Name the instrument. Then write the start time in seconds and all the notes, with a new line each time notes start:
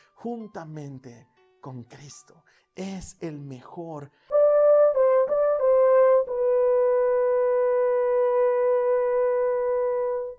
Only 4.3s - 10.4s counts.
horn
4.30 D5
4.94 C5
5.28 D5
5.59 C5
6.27 B4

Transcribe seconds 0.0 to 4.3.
juntamente con Cristo. Es el mejor